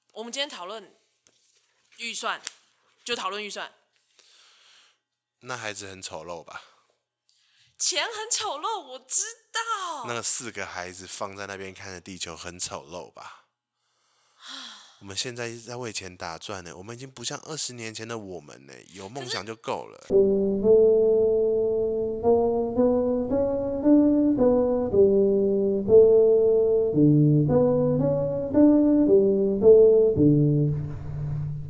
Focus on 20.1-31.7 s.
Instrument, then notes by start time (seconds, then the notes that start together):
tuba
20.10 G3
20.62 A3
22.23 A#3
22.75 B3
23.29 C#4
23.83 D4
24.38 B3
24.91 G3
25.87 A3
26.93 D3
27.48 B3
27.99 C#4
28.54 D4
29.07 G3
29.61 A3
30.16 D3